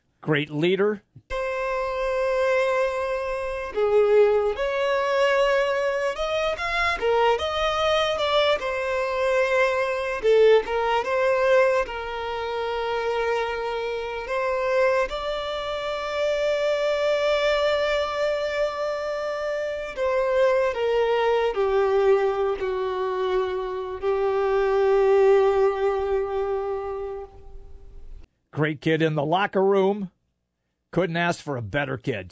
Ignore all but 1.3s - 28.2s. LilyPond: \new Staff \with { instrumentName = "violin" } { \time 4/4 \tempo 4 = 74 c''2. gis'4 | cis''2 dis''8 f''8 ais'8 dis''8~ | dis''8 d''8 c''2 a'8 ais'8 | c''4 ais'2. |
c''4 d''2.~ | d''2. c''4 | ais'4 g'4~ g'16 fis'4.~ fis'16 | g'1 | }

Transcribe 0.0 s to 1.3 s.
great leader,